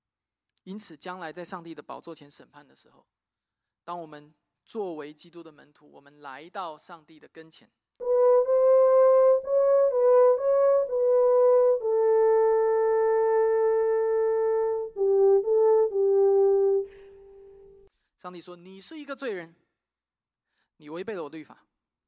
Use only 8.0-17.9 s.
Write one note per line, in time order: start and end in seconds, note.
8.00 8.45 B4
8.45 9.41 C5
9.43 9.91 C#5
9.91 10.37 B4
10.37 10.85 C#5
10.88 11.80 B4
11.80 14.92 A4
14.95 15.43 G4
15.43 15.90 A4
15.90 16.86 G4